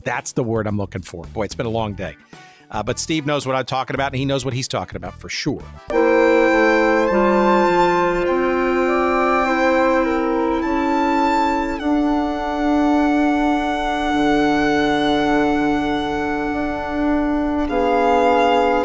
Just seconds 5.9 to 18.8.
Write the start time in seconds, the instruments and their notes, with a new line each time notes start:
5.90 bassoon A#3, clarinet E4, flute C5, violin G5
6.51 bassoon A3
7.06 bassoon G3, clarinet F4, violin A5
7.67 bassoon F3
8.26 bassoon C4, violin G5
8.87 flute D5
9.44 clarinet E4, flute C5
10.04 flute A#4
10.61 bassoon C#4, flute A4, violin A5
11.79 bassoon D4, clarinet D4, violin F#5
14.13 bassoon D3
16.52 bassoon D4
17.68 bassoon B3, flute G#4, violin F5